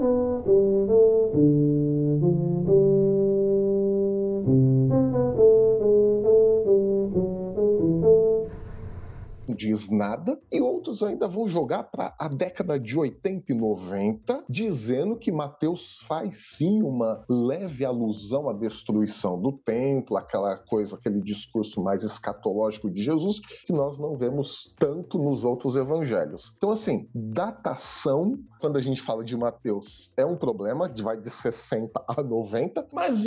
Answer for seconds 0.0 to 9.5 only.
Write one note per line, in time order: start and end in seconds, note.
0.00 0.44 B3
0.46 0.87 G3
0.87 1.32 A3
1.33 2.21 D3
2.21 2.65 F3
2.67 4.44 G3
4.46 4.90 C3
4.90 5.12 C4
5.12 5.34 B3
5.36 5.79 A3
5.79 6.23 G#3
6.23 6.65 A3
6.65 7.09 G3
7.14 7.55 F#3
7.55 7.77 G#3
7.79 8.01 E3
8.01 8.46 A3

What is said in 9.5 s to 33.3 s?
diz nada, e outros ainda vão jogar para a década de 80 e 90, dizendo que Mateus faz sim uma leve alusão à destruição do templo, aquela coisa, aquele discurso mais escatológico de Jesus, que nós não vemos tanto nos outros evangelhos. Então, assim, datação, quando a gente fala de Mateus, é um problema, vai de 60 a 90, mas